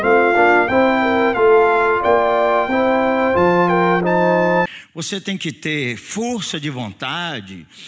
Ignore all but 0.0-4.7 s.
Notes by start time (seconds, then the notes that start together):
0.00 A3 C4 F4 F5
0.34 A#3 D4
0.67 C4 E4 C5 G5
1.02 A#4
1.34 A3 F4 A4 F5
2.00 A#3 D5 G5
2.67 C4 E4 C5
3.33 F3 F4 A5
3.68 A#4 G5
4.02 D#4 C5 A5